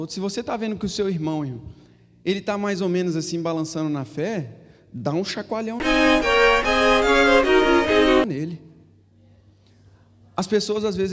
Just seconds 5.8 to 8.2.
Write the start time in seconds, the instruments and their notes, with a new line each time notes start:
5.80 cello C4, viola D#4, violin D#5 G#5
6.21 cello A#3, viola A#4, violin C#5 G5
6.62 cello C4, viola G#4, violin D#5 G#5
7.01 cello C#4, violin C#5 F5
7.25 violin C5
7.43 cello D#4, viola F#4, violin A#4 D#5
7.63 cello C#4, viola F4
7.84 cello C4, viola D#4, violin G#4
8.06 violin F#4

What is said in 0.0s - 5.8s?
outros. Se você está vendo que o seu irmão, ele está mais ou menos assim balançando na fé, dá um chacoalhão